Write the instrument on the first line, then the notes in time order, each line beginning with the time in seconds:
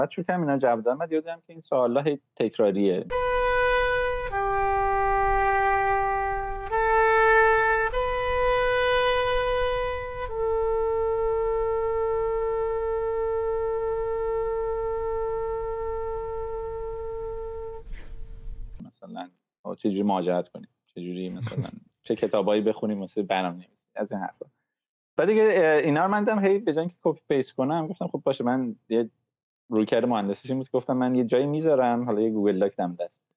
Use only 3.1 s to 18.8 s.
oboe
3.10 B4
4.30 G4
6.70 A4
7.92 B4
10.28 A4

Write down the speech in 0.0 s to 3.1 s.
بعد چون اینا جواب دادم بعد یادم که این سوالا هی تکراریه.